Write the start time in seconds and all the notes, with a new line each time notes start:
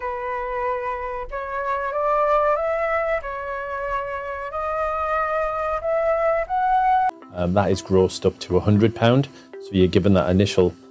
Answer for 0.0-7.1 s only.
0.00 B4
1.30 C#5
1.92 D5
2.56 E5
3.22 C#5
4.51 D#5
5.81 E5
6.47 F#5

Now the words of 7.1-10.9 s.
um, that is grossed up to £100. So you're given that initial